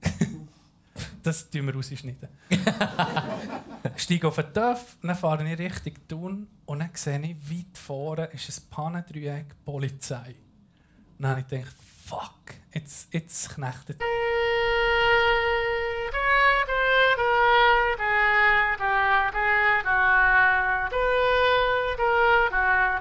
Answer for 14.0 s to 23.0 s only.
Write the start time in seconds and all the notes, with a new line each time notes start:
14.00 A#4
16.12 C#5
16.67 C5
17.17 A#4
17.98 G#4
18.79 G4
19.33 G#4
19.84 F#4
20.91 B4
21.97 A#4
22.50 F#4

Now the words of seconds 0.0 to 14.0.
Das tun wir rausschneiden. steige auf den TÜV, dann fahre ich Richtung Thun und dann sehe ich, weit vorne ist ein Pannendreieck Polizei. Dann habe ich gedacht, fuck, jetzt, jetzt knechtet